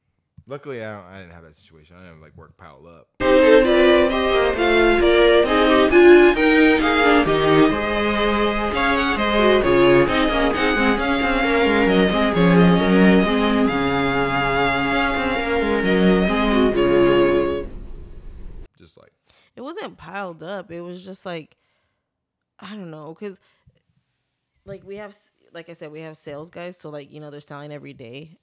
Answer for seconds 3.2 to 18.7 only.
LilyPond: <<
  \new Staff \with { instrumentName = "violin" } { \time 4/4 \tempo 4 = 133 c''4 d''4 dis''4 f''4 | d''4 dis''4 gis''4 g''4 | f''4 dis''2.~ | dis''16 f''8 fis''8 dis''4 cis''4 dis''8.~ |
dis''16 fis''4 f''2 dis''8.~ | dis''16 cis''8 dis''2~ dis''8 f''8.~ | f''1 | dis''2 cis''2 | }
  \new Staff \with { instrumentName = "viola" } { \time 4/4 g'8 a'8 b'4 c''2 | ais'4 gis'8 g'8 f'4 ais'4 | gis'4 g'4 c''2~ | c''16 cis''4 c''4 gis'4.~ gis'16~ |
gis'2~ gis'16 ais'4. gis'16~ | gis'4~ gis'16 ais'4 gis'4.~ gis'16~ | gis'2. ais'4~ | ais'4 gis'8 fis'8 f'2 | }
  \new Staff \with { instrumentName = "viola" } { \time 4/4 dis'4 f'4 g'4 f'4~ | f'4 dis'4 f'4 dis'4~ | dis'8 d'8 dis'4 gis'2~ | gis'4.~ gis'16 fis'8 f'4 dis'8 cis'16~ |
cis'16 dis'8 c'8 cis'2~ cis'8 c'16~ | c'16 cis'2 c'4 cis'8.~ | cis'1~ | cis'4 c'4 gis2 | }
  \new Staff \with { instrumentName = "cello" } { \time 4/4 c'2~ c'8 ais8 a4 | ais4 c'4 d'4 dis'4 | ais4 dis4 gis2~ | gis16 cis'4 gis4 cis4 c'8 ais16~ |
ais16 c'8 gis8 cis'8 c'8 ais8 gis8 fis8 gis16~ | gis16 f4 fis4 gis4 cis8.~ | cis2 cis'8 c'8 ais8 gis8 | fis4 gis4 cis2 | }
>>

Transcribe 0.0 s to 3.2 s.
Luckily, I, don't, I didn't have that situation. I didn't have like work piled up.